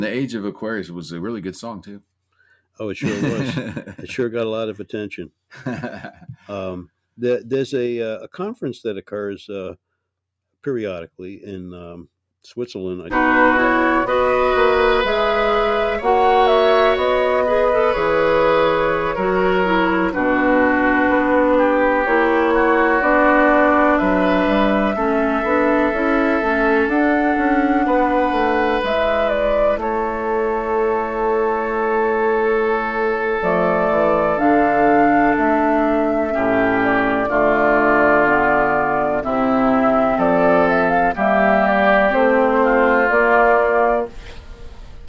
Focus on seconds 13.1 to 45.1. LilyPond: <<
  \new Staff \with { instrumentName = "flute" } { \time 4/4 \tempo 4 = 62 b'8 cis''8 dis''4 e''4 fis''8 e''8 | dis''4 cis''2~ cis''16 b'8.~ | b'4~ b'16 cis''4 d''4 e''8.~ | e''2~ e''16 fis''4.~ fis''16~ |
fis''16 e''8 d''8 cis''2~ cis''8.~ | cis''4 d''4 f''4 e''4~ | e''8 d''2~ d''8 e''4 | d''8 e''16 f''16 e''8 d''8 c''4 d''4 | }
  \new Staff \with { instrumentName = "oboe" } { \time 4/4 fis'4 b'2 cis''4~ | cis''8 b'4.~ b'16 ais'4 fis'8.~ | fis'8. g'4 fis'4. b'8.~ | b'16 a'2. b'8.~ |
b'4~ b'16 a'2~ a'8.~ | a'1 | g'4 f'2 e'4 | a'4 g'4. f'4. | }
  \new Staff \with { instrumentName = "clarinet" } { \time 4/4 dis'8 e'8 fis'4 gis'4 fis'4~ | fis'8 gis'16 a'16 gis'4~ gis'16 fis'8 e'8 d'8.~ | d'4~ d'16 e'4 d'4.~ d'16~ | d'16 cis'8 d'8 e'8 cis'8 d'4.~ d'16~ |
d'16 e'2.~ e'8.~ | e'4 a4 d'2 | cis'4 a4 b4 c'4~ | c'4 ais4 c'4 ais4 | }
  \new Staff \with { instrumentName = "bassoon" } { \time 4/4 b,4 b8 ais8 gis4 ais4 | b4 e4~ e16 fis4 b,8.~ | b,16 b4 ais4 b4 fis8 g16~ | g16 a8 b8 cis'8 a8 d'8 cis'8 b8 a16~ |
a16 gis4 a2~ a8.~ | a4 f8 e8 d4 a4 | a,4 d2 c4 | f4 g4 a4 ais4 | }
>>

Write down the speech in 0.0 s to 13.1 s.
the age of Aquarius was a really good song too. Oh, it sure was. it sure got a lot of attention. Um, there, there's a, uh, a conference that occurs uh, periodically in um, Switzerland. I